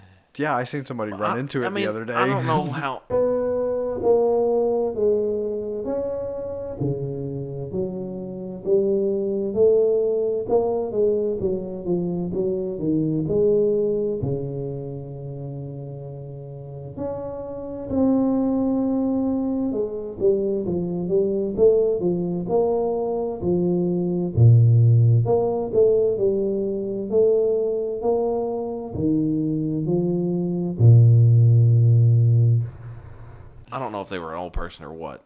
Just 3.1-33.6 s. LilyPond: \new Staff \with { instrumentName = "tuba" } { \time 4/4 \tempo 4 = 65 b4 ais4 gis4 cis'4 | cis4 fis4 g4 a4 | ais8 gis8 fis8 f8 fis8 dis8 gis4 | cis2. cis'4 |
c'2 gis8 g8 f8 g8 | a8 f8 ais4 f4 ais,4 | ais8 a8 g4 a4 ais4 | dis4 f4 ais,2 | }